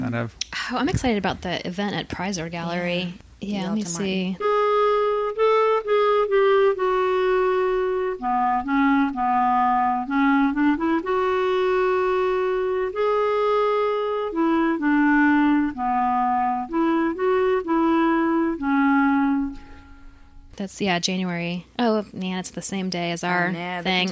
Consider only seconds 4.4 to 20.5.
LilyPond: \new Staff \with { instrumentName = "clarinet" } { \time 4/4 \tempo 4 = 127 gis'2 a'4 gis'4 | g'4 fis'2. | b4 cis'4 b2 | cis'4 d'8 e'8 fis'2~ |
fis'2 gis'2~ | gis'4 e'4 d'2 | b2 e'4 fis'4 | e'2 cis'2 | }